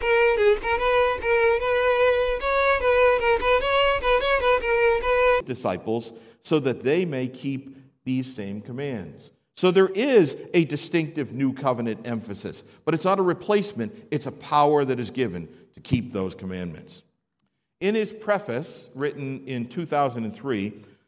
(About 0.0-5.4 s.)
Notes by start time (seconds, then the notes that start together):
0.01 A#4
0.37 G#4
0.63 A#4
0.78 B4
1.21 A#4
1.59 B4
2.40 C#5
2.80 B4
3.19 A#4
3.41 B4
3.61 C#5
4.01 B4
4.20 C#5
4.40 B4
4.61 A#4
5.02 B4